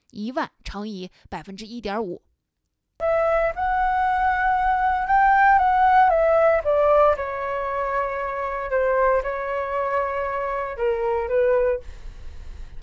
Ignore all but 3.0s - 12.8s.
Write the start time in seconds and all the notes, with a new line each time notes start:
3.00 E5
3.55 F#5
5.07 G5
5.58 F#5
6.09 E5
6.64 D5
7.16 C#5
8.70 C5
9.23 C#5
10.77 A#4
11.28 B4